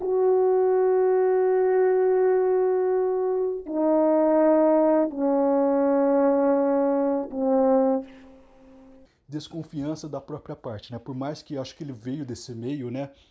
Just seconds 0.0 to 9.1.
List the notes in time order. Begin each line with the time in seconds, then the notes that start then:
0.00 F#4
3.66 D#4
5.10 C#4
7.30 C4